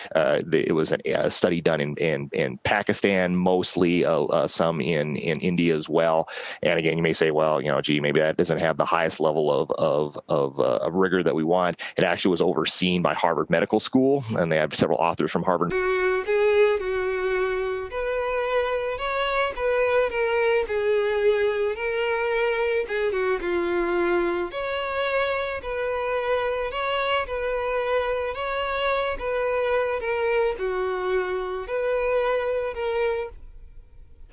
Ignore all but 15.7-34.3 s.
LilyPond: \new Staff \with { instrumentName = "violin" } { \time 4/4 \tempo 4 = 109 fis'4 gis'4 fis'2 | b'2 cis''4 b'4 | ais'4 gis'2 ais'4~ | ais'4 gis'8 fis'8 f'2 |
cis''2 b'2 | cis''4 b'2 cis''4~ | cis''8 b'4. ais'4 fis'4~ | fis'4 b'2 ais'4 | }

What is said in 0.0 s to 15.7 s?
Uh, it was an, a study done in, in, in Pakistan, mostly uh, uh, some in, in India as well. And again, you may say, well, you know, gee, maybe that doesn't have the highest level of, of, of, uh, of rigor that we want. It actually was overseen by Harvard Medical School, and they have several authors from Harvard